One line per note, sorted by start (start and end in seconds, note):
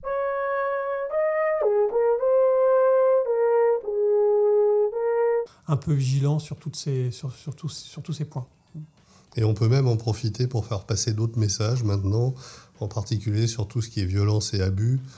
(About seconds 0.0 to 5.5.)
0.03 1.10 C#5
1.10 1.62 D#5
1.62 1.89 G#4
1.91 2.19 A#4
2.19 3.25 C5
3.25 3.80 A#4
3.83 4.92 G#4
4.92 5.46 A#4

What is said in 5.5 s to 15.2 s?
un peu vigilant sur, toutes ces, sur, sur, tous, sur tous ces points. Et on peut même en profiter pour faire passer d'autres messages maintenant, en particulier sur tout ce qui est violence et abus.